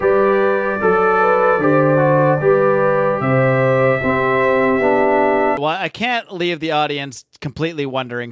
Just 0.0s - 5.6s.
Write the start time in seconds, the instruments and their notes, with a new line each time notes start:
0.00 tuba G3, trombone G4, horn B4, trumpet D5
0.80 tuba F#3, horn A4, trombone A4
1.20 horn B4
1.58 tuba D3, trombone G4, horn C5
1.97 trombone F#4
2.40 tuba G3, trombone G4, horn B4
3.20 tuba C3, horn C5, trumpet E5
4.01 tuba C4, trombone C4, horn G4
4.79 tuba B3, trombone D4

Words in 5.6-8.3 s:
Well, I can't leave the audience completely wondering.